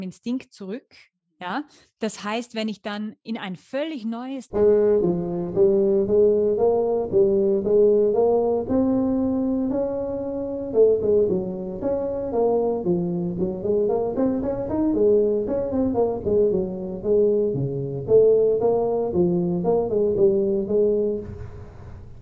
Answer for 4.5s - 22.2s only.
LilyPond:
\new Staff \with { instrumentName = "tuba" } { \time 4/4 \tempo 4 = 115 gis4 f4 g4 gis4 | ais4 g4 gis4 ais4 | c'2 cis'2 | a8 gis8 fis4 cis'4 ais4 |
f4 fis8 gis8 ais8 c'8 cis'8 dis'8 | gis4 cis'8 c'8 ais8 gis8 fis4 | gis4 cis4 a4 ais4 | f4 ais8 gis8 g4 gis4 | }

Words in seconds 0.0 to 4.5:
Instinkt zurück, ja, das heißt, wenn ich dann in ein völlig neues